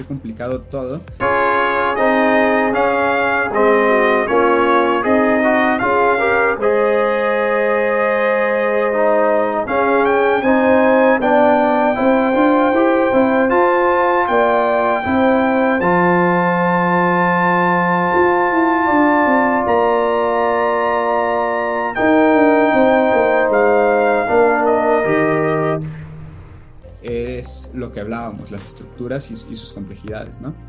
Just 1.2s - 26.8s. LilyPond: <<
  \new Staff \with { instrumentName = "trumpet" } { \time 4/4 \tempo 4 = 78 cis''4 dis''4 f''4 dis''4 | cis''4 dis''4 f''4 dis''4~ | dis''2. f''8 g''8 | gis''4 g''2. |
a''4 g''2 a''4~ | a''1 | ais''2. g''4~ | g''4 f''4. dis''4. | }
  \new Staff \with { instrumentName = "horn" } { \time 4/4 gis'2.~ gis'8 fis'8 | f'4 dis'4 gis'8 ais'8 c''4~ | c''2. gis'4 | c''4 d''4 c''2~ |
c''4 d''4 c''2~ | c''2. d''4~ | d''2. ais'4 | c''2 ais'2 | }
  \new Staff \with { instrumentName = "trombone" } { \time 4/4 f'4 dis'4 cis'4 c'4 | cis'4 gis'8 fis'8 f'8 g'8 gis'4~ | gis'2 dis'4 cis'4 | dis'4 d'4 e'8 f'8 g'8 e'8 |
f'2 e'4 f'4~ | f'1~ | f'2. dis'4~ | dis'2 d'4 g'4 | }
  \new Staff \with { instrumentName = "tuba" } { \time 4/4 cis'4 c'4 cis'4 gis4 | ais4 c'4 cis'4 gis4~ | gis2. cis'4 | c'4 b4 c'8 d'8 e'8 c'8 |
f'4 ais4 c'4 f4~ | f2 f'8 e'8 d'8 c'8 | ais2. dis'8 d'8 | c'8 ais8 gis4 ais4 dis4 | }
>>